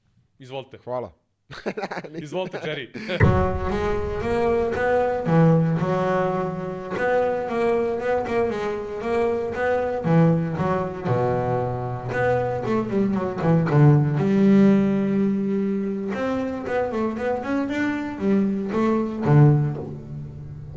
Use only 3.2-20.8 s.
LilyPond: \new Staff \with { instrumentName = "double bass" } { \time 4/4 \tempo 4 = 116 fis4 gis4 ais4 b4 | e4 fis2~ fis16 b8.~ | b16 ais4 b8 ais8 gis4 ais8.~ | ais16 b4 e4 fis4 b,8.~ |
b,4~ b,16 b4 a8 g8 fis8 e16~ | e16 d4 g2~ g8.~ | g4 c'4 b8 a8 b8 cis'8 | d'4 g4 a4 d4 | }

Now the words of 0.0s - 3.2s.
izvolite. Hvala. Izvolite, Jerry.